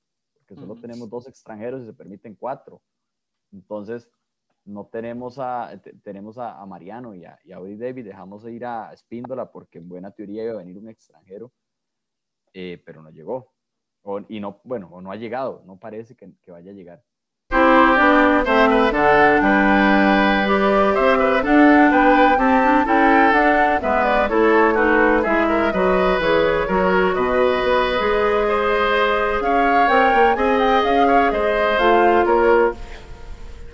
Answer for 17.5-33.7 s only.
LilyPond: <<
  \new Staff \with { instrumentName = "flute" } { \time 4/4 \tempo 4 = 126 c''4 d''4 e''4 fis''4 | g''2~ g''16 d''4 e''8.~ | e''16 fis''4 g''4 a''4 g''8.~ | g''16 fis''4 e''8 d''8 cis''4 b'8.~ |
b'16 e''4 dis''4 cis''4.~ cis''16~ | cis''16 dis''2.~ dis''8.~ | dis''4 f''4 g''4 gis''8 g''8 | f''4 dis''4 f''4 cis''4 | }
  \new Staff \with { instrumentName = "oboe" } { \time 4/4 g'2 c''8 b'8 a'4 | b'2.~ b'16 c''8 b'16~ | b'16 a'4 b'4 g'4 a'8.~ | a'4~ a'16 b'4 a'4 fis'8.~ |
fis'16 gis'8 ais'8 b'2 ais'8.~ | ais'16 b'2~ b'8. c''4~ | c''4 cis''2 dis''4~ | dis''8 cis''8 c''2 ais'4 | }
  \new Staff \with { instrumentName = "clarinet" } { \time 4/4 e'4 d'4 c'4 d'4~ | d'2~ d'16 g'4.~ g'16~ | g'16 d'2 c'8 d'8 e'8.~ | e'16 d'4 b4 e'4 dis'8.~ |
dis'16 e'4 fis'4 gis'4 fis'8.~ | fis'2 gis'2~ | gis'2 ais'4 gis'4~ | gis'2 f'2 | }
  \new Staff \with { instrumentName = "bassoon" } { \time 4/4 c'4 b4 a4 d4 | g2.~ g16 c'8.~ | c'16 d'4 b4 c'4 cis'8.~ | cis'16 d'4 gis4 a4.~ a16~ |
a16 gis4 fis4 e4 fis8.~ | fis16 b,4 b8. gis2~ | gis4 cis'4 c'8 ais8 c'4 | cis'4 gis4 a4 ais4 | }
>>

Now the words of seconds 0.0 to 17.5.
porque solo tenemos dos extranjeros y se permiten cuatro. Entonces, no tenemos a, tenemos a, Mariano y a, y a David, dejamos de ir a Espíndola porque en buena teoría iba a venir un extranjero, eh, pero no llegó. O, y no, bueno, o no ha llegado, no parece que, que vaya a llegar.